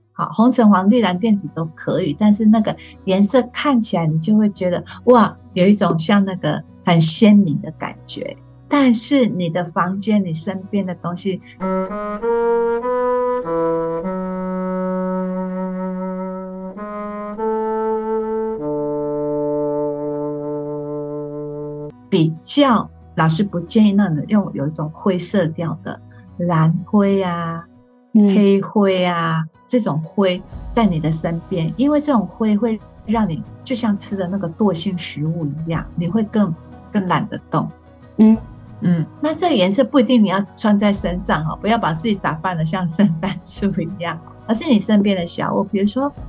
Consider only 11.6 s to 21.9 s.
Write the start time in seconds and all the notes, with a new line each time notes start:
11.60 F#3
11.88 G#3
12.21 A#3
12.81 B3
13.43 E3
14.02 F#3
16.75 G#3
17.36 A3
18.57 D3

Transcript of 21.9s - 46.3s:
比较，老师不建议让你用有一种灰色调的蓝灰啊、黑灰啊、嗯、这种灰在你的身边，因为这种灰会让你就像吃的那个惰性食物一样，你会更更懒得动。嗯。嗯，那这个颜色不一定你要穿在身上哈，不要把自己打扮得像圣诞树一样，而是你身边的小物，比如说